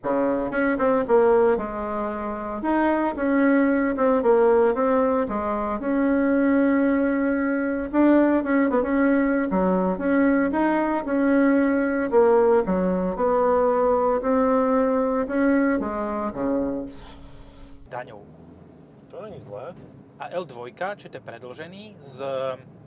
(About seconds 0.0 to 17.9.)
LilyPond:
\new Staff \with { instrumentName = "bassoon" } { \time 4/4 \tempo 4 = 114 cis4 cis'8 c'8 ais4 gis4~ | gis4 dis'4 cis'4. c'8 | ais4 c'4 gis4 cis'4~ | cis'2. d'4 |
cis'8 b16 cis'4~ cis'16 fis4 cis'4 | dis'4 cis'2 ais4 | fis4 b2 c'4~ | c'4 cis'4 gis4 cis4 | }